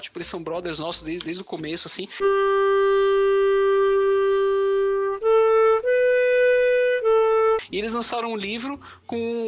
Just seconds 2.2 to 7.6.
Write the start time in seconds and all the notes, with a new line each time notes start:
2.20 G4
5.20 A4
5.83 B4
7.02 A4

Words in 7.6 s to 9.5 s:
E eles lançaram um livro com